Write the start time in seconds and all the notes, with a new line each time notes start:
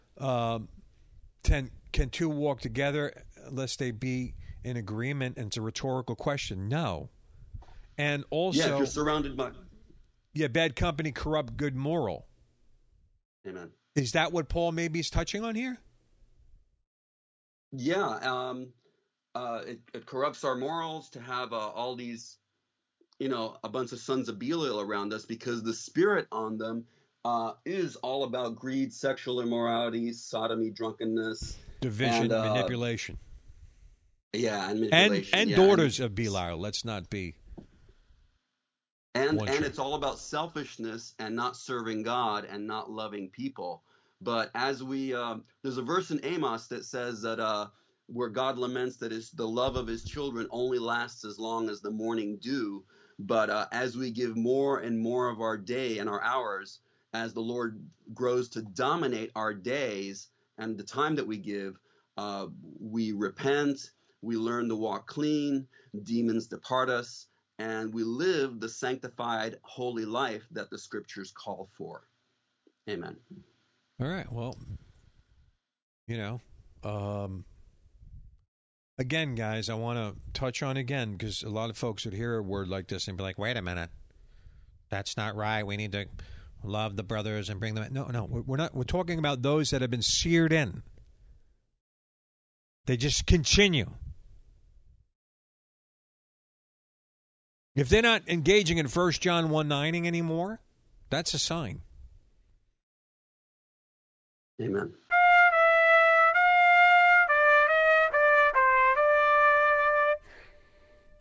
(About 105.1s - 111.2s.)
105.10 F5
105.51 E5
106.34 F5
107.28 D5
107.68 D#5
108.12 D5
108.54 C5
108.95 D5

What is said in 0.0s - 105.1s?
um, can, can two walk together lest they be in agreement? And it's a rhetorical question. No. And also, yeah, you're surrounded by. Yeah, bad company corrupt good moral. Amen. Is that what Paul maybe is touching on here? Yeah, um, uh, it, it, corrupts our morals to have uh, all these, you know, a bunch of sons of Belial around us because the spirit on them uh, is all about greed, sexual immorality, sodomy, drunkenness, division, and, uh, manipulation. Yeah, and manipulation. And, and yeah, daughters and, of Belial. Let's not be. And and it's all about selfishness and not serving God and not loving people. But as we, uh, there's a verse in Amos that says that uh, where God laments that his, the love of his children only lasts as long as the morning dew. But uh, as we give more and more of our day and our hours as the Lord grows to dominate our days and the time that we give, uh, we repent, we learn to walk clean, demons depart us, and we live the sanctified, holy life that the scriptures call for. Amen. All right. Well, you know, um, again, guys, I want to touch on again because a lot of folks would hear a word like this and be like, wait a minute, that's not right. We need to love the brothers and bring them. No, no, we're not. We're talking about those that have been seared in. They just continue. If they're not engaging in First John one nining anymore, that's a sign. Amen.